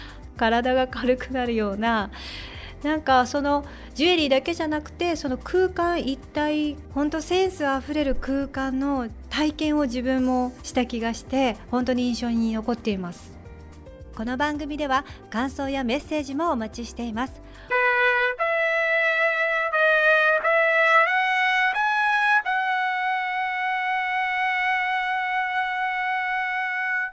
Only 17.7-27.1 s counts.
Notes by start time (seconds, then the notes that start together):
17.70 B4
18.38 E5
19.71 D#5
20.43 E5
21.06 F#5
21.74 G#5
22.44 F#5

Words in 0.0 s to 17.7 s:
体が軽くなるような。なんかそのジュエリーだけじゃなくてその空間一体本当センスあふれる空間の体験を自分もした気がして本当に印象に残っています。この番組では感想やメッセージもお待ちしています。